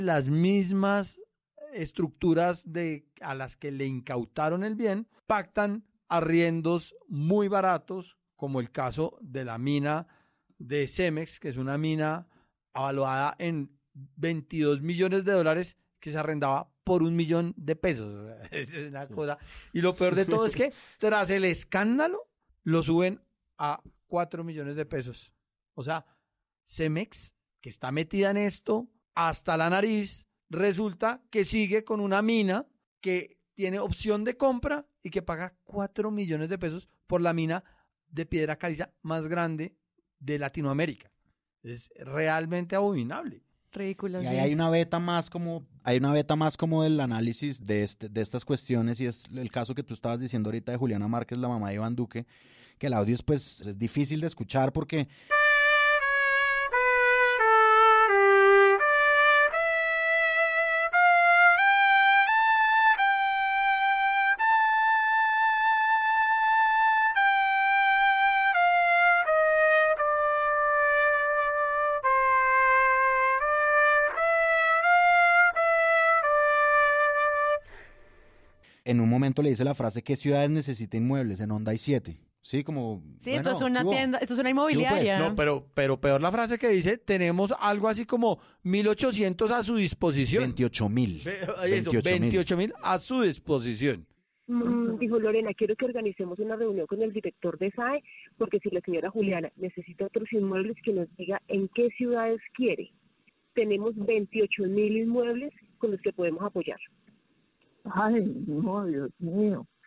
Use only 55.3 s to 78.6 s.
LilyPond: \new Staff \with { instrumentName = "trumpet" } { \time 4/4 \tempo 4 = 86 d''4 cis''4 b'4 a'4 | g'4 d''4 e''2 | f''4 g''4 a''4 g''4~ | g''4 a''2.~ |
a''4 g''2 f''4 | dis''4 d''2. | c''2 d''4 e''4 | f''4 e''4 d''2 | }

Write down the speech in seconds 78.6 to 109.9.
en un momento le dice la frase ¿qué ciudades necesitan inmuebles? En Honda hay siete. Sí, como. Sí, esto es una tienda, esto es una inmobiliaria. No, pero, pero peor la frase que dice: tenemos algo así como 1.800 a su disposición. 28 mil. 28 mil a su disposición. Mm, dijo Lorena, quiero que organicemos una reunión con el director de SAE, porque si la señora Juliana necesita otros inmuebles, que nos diga en qué ciudades quiere tenemos 28 mil inmuebles con los que podemos apoyar. Ay, no, Dios mío.